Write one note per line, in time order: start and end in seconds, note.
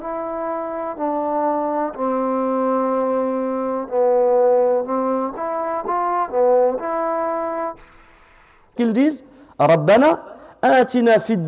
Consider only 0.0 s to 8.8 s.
0.00 0.96 E4
0.96 1.93 D4
1.94 3.88 C4
3.88 4.84 B3
4.84 5.32 C4
5.36 5.84 E4
5.86 6.29 F4
6.29 6.77 B3
6.79 7.76 E4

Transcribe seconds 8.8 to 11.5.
qu'ils disent Rabbana, atina fid